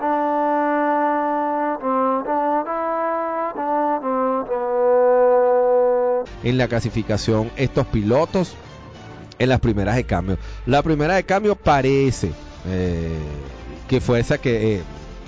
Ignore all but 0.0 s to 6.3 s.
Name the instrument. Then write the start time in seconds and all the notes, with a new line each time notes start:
trombone
0.00 D4
1.80 C4
2.25 D4
2.65 E4
3.56 D4
4.01 C4
4.46 B3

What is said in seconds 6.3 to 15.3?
en la clasificación estos pilotos en las primeras de cambio. La primera de cambio parece eh, que fue esa que